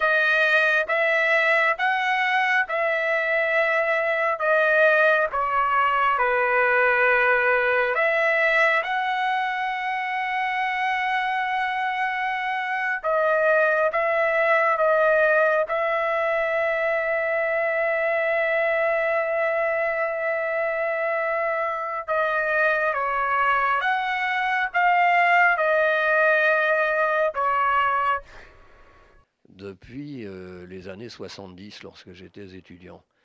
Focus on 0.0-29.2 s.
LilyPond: \new Staff \with { instrumentName = "trumpet" } { \time 4/4 \tempo 4 = 68 dis''4 e''4 fis''4 e''4~ | e''4 dis''4 cis''4 b'4~ | b'4 e''4 fis''2~ | fis''2~ fis''8. dis''4 e''16~ |
e''8. dis''4 e''2~ e''16~ | e''1~ | e''4 dis''4 cis''4 fis''4 | f''4 dis''2 cis''4 | }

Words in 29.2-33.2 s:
depuis euh, les années 70 lorsque j'étais étudiant.